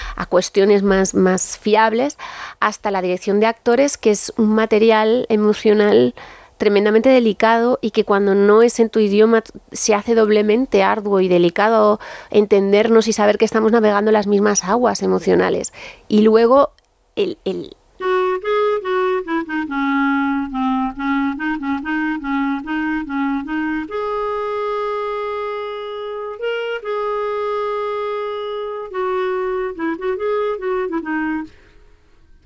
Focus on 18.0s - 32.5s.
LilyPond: \new Staff \with { instrumentName = "clarinet" } { \time 4/4 \tempo 4 = 143 fis'4 gis'4 fis'4 e'8 dis'8 | cis'2 c'4 cis'4 | dis'8 cis'8 dis'4 cis'4 dis'4 | cis'4 dis'4 gis'2~ |
gis'1 | ais'4 gis'2.~ | gis'2 fis'2 | e'8 fis'8 gis'4 fis'8. e'16 dis'4 | }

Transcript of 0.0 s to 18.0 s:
a cuestiones más, más fiables, hasta la dirección de actores, que es un material emocional tremendamente delicado y que cuando no es en tu idioma se hace doblemente arduo y delicado entendernos y saber que estamos navegando las mismas aguas emocionales. Y luego